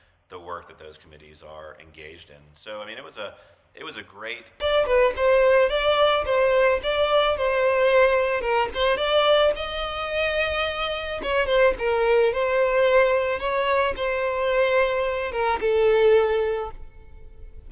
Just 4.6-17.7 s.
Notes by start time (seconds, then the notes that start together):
4.60 D5
4.86 B4
5.16 C5
5.69 D5
6.25 C5
6.83 D5
7.37 C5
8.41 A#4
8.74 C5
8.97 D5
9.55 D#5
11.22 C#5
11.46 C5
11.78 A#4
12.33 C5
13.39 C#5
13.96 C5
15.32 A#4
15.60 A4